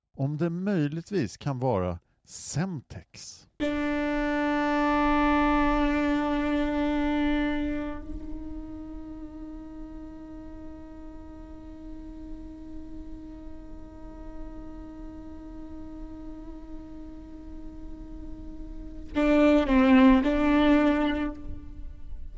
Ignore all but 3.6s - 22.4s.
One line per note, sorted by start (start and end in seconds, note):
3.60 8.01 D4
8.01 19.12 D#4
19.15 19.66 D4
19.66 20.22 C4
20.23 21.34 D4